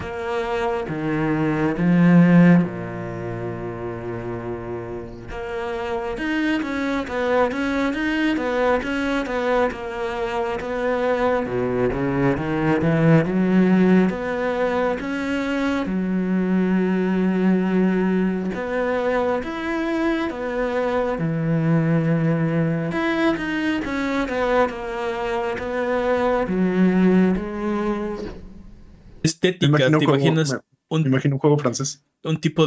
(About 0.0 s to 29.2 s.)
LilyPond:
\new Staff \with { instrumentName = "cello" } { \time 4/4 \tempo 4 = 68 ais4 dis4 f4 ais,4~ | ais,2 ais4 dis'8 cis'8 | b8 cis'8 dis'8 b8 cis'8 b8 ais4 | b4 b,8 cis8 dis8 e8 fis4 |
b4 cis'4 fis2~ | fis4 b4 e'4 b4 | e2 e'8 dis'8 cis'8 b8 | ais4 b4 fis4 gis4 | }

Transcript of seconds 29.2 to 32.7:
estética, te imaginas. Me imagino un juego francés. un tipo